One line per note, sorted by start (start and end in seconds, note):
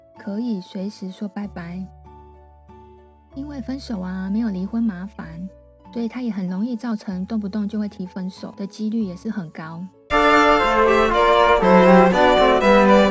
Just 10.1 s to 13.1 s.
10.10 10.61 D4
10.10 10.86 A4
10.10 10.58 D5
10.10 10.85 F5
10.58 11.12 A3
10.58 11.09 C5
10.86 11.09 G4
10.86 11.12 E5
11.09 11.61 A#3
11.09 11.59 F4
11.09 11.59 A#4
11.09 11.62 D5
11.59 12.11 F#3
11.59 12.11 E4
11.59 11.84 A4
11.59 12.13 C5
11.85 12.10 G4
12.11 12.36 B3
12.11 12.38 D4
12.11 12.60 F#4
12.11 12.61 D5
12.38 12.62 A3
12.38 12.61 C4
12.60 13.10 G3
12.60 13.10 B3
12.60 13.10 B4
12.60 12.86 E5
12.88 13.10 D5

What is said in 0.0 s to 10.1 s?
可以随时说拜拜。因为分手啊，没有离婚麻烦。所以他也很容易造成动不动就会提分手的几率也是很高，